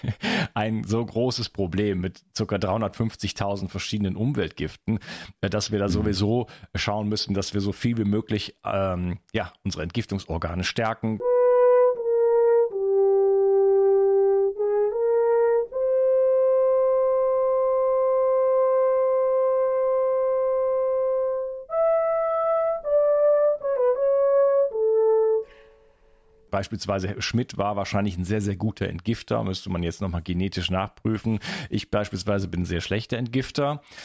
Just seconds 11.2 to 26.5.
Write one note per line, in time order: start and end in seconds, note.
11.20 11.95 B4
11.95 12.70 A#4
12.71 14.55 G4
14.55 14.91 G#4
14.91 15.66 A#4
15.71 21.69 C5
21.69 22.81 E5
22.83 23.58 D5
23.61 23.76 C#5
23.76 23.95 B4
23.95 24.70 C#5
24.71 25.46 A4